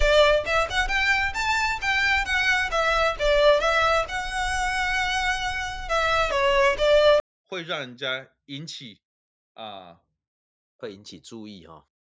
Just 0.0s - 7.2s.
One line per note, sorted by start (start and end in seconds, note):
0.00 0.44 D5
0.45 0.68 E5
0.70 0.88 F#5
0.88 1.33 G5
1.33 1.79 A5
1.81 2.25 G5
2.25 2.70 F#5
2.71 3.16 E5
3.19 3.60 D5
3.60 4.05 E5
4.08 5.88 F#5
5.89 6.30 E5
6.30 6.75 C#5
6.78 7.20 D5